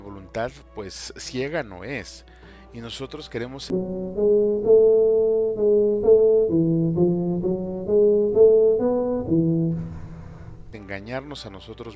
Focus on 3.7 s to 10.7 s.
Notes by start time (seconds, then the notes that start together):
3.70 F#3
4.16 G#3
4.64 A3
5.56 G#3
6.03 A3
6.49 E3
6.95 F3
7.42 F#3
7.86 G#3
8.34 A3
8.79 B3
9.27 E3